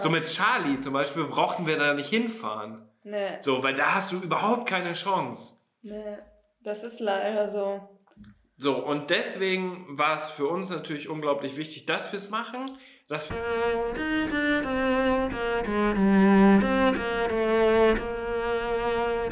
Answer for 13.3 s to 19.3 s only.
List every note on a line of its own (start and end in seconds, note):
13.30 13.95 A#3
13.96 14.29 D#4
14.30 14.63 D4
14.63 15.30 C4
15.31 15.65 A#3
15.65 15.95 G#3
15.95 16.61 G3
16.61 16.95 C4
16.96 17.29 A#3
17.29 17.96 A3
17.97 19.31 A#3